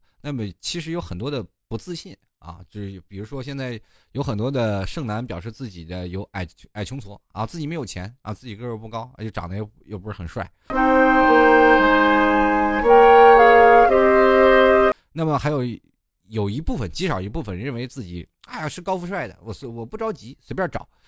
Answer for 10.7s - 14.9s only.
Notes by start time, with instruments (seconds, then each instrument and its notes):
10.70 bassoon C4, clarinet D#4, oboe C5, flute G5
11.27 bassoon A#3
11.78 bassoon G#3, flute G#5
12.82 bassoon A#3, clarinet A#4, oboe C#5
12.88 flute G5
13.36 clarinet G#4, flute F5
13.87 bassoon C4, clarinet G4, oboe C5, flute D#5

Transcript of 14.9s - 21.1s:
那么还有。有一部分极少一部分认为自己啊是高富帅的，我随我不着急随便找。